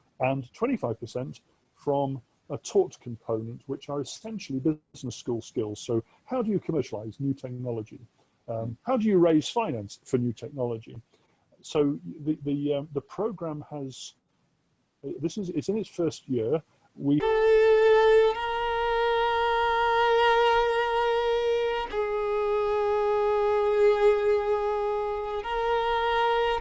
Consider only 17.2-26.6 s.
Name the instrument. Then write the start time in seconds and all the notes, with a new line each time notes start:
violin
17.20 A4
18.34 A#4
21.91 G#4
25.42 A#4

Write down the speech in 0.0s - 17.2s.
And 25% from a taught component, which are essentially business school skills. So, how do you commercialize new technology? Um, how do you raise finance for new technology? So, the the um, the program has this is it's in its first year. We